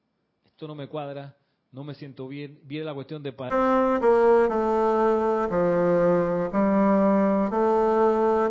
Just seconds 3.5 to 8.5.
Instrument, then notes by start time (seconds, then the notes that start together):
bassoon
3.50 C4
4.01 A#3
4.48 A3
5.49 F3
6.52 G3
7.50 A3